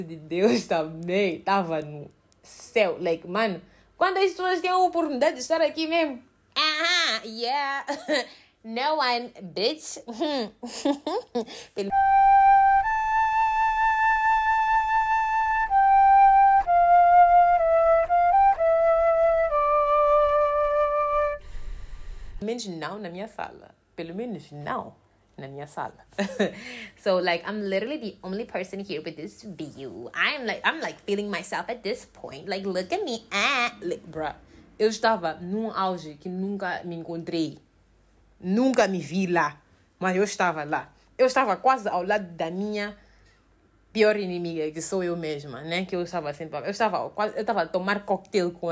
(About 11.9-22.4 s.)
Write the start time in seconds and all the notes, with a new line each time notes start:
11.90 G5
12.82 A5
15.68 G5
16.65 F5
17.58 E5
18.08 F5
18.31 G5
18.57 E5
19.49 D5